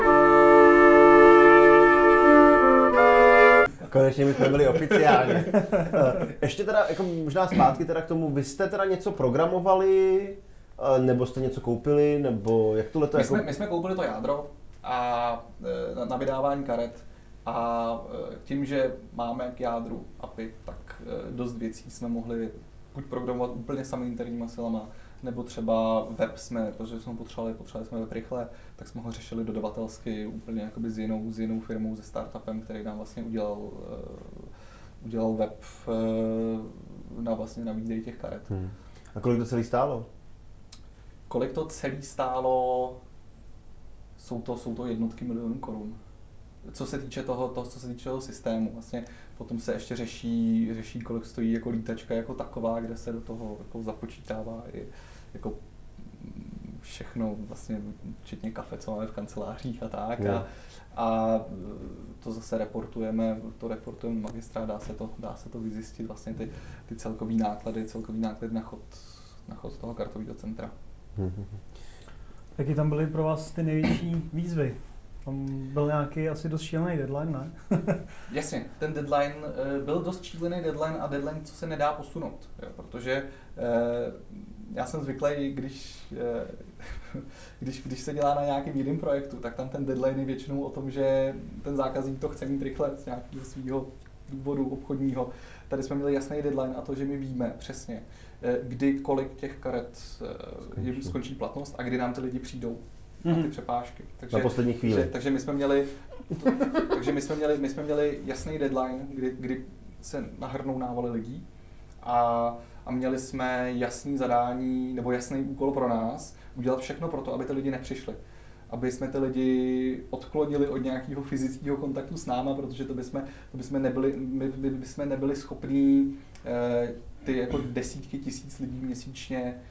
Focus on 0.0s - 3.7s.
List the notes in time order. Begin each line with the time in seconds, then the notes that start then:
0.00 D3 F4 A4 D5
2.21 D4
2.60 C4
2.89 B3 G#4 D5
2.96 F5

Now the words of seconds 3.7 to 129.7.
Konečně my jsme byli oficiálně. Eh, ještě teda, jako možná zpátky teda k tomu, vy jste teda něco programovali, eh, nebo jste něco koupili, nebo jak tohle to my jako... Jsme, my jsme koupili to jádro a na, na vydávání karet a tím, že máme k jádru API, tak dost věcí jsme mohli buď programovat úplně sami interníma silama, nebo třeba web jsme, protože jsme potřebovali, potřebovali jsme web rychle, tak jsme ho řešili dodavatelsky úplně jakoby s jinou, s jinou firmou, se startupem, který nám vlastně udělal, uh, udělal web uh, na vlastně na výdej těch karet. Hmm. A kolik to celý stálo? Kolik to celý stálo? Jsou to, jsou to jednotky milionů korun co se týče toho, toho, co se týče toho systému, vlastně potom se ještě řeší, řeší, kolik stojí jako lítačka jako taková, kde se do toho jako započítává i jako všechno, vlastně včetně kafe, co máme v kancelářích a tak. A, a to zase reportujeme, to reportujeme magistrát, dá se to, dá se to vyzjistit, vlastně ty, ty celkový náklady, celkový náklady na chod, na chod toho kartového centra. Jaký tam byly pro vás ty největší výzvy Tam byl nějaký asi dost šílený deadline, ne? Jasně, ten deadline uh, byl dost šílený deadline a deadline, co se nedá posunout, jo, protože uh, já jsem zvyklý, když, uh, když, když se dělá na nějakém jiném projektu, tak tam ten deadline je většinou o tom, že ten zákazník to chce mít rychle z nějakého svého důvodu obchodního. Tady jsme měli jasný deadline a to, že my víme přesně, kdy kolik těch karet jim skončí platnost a kdy nám ty lidi přijdou na ty mhm. přepážky. Takže, na poslední chvíli. Takže, takže my jsme měli, takže my jsme měli, my jsme měli jasný deadline, kdy, kdy se nahrnou návaly lidí a, a měli jsme jasný zadání nebo jasný úkol pro nás udělat všechno pro to, aby ty lidi nepřišli aby jsme ty lidi odklonili od nějakého fyzického kontaktu s náma, protože to bychom, to bychom nebyli, my, my bychom nebyli schopní eh, ty jako desítky tisíc lidí měsíčně,